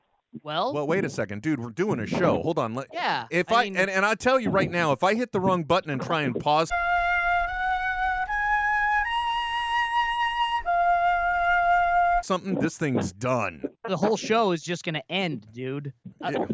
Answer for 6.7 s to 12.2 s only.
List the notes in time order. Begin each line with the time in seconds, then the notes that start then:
6.70 F5
7.47 F#5
8.27 G#5
9.04 A#5
10.64 F5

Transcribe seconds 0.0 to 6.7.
Well, Well, wait a second, dude. We're doing a show. Hold on. Let, yeah. If I, mean, and, and I tell you right now, if I hit the wrong button and try and pause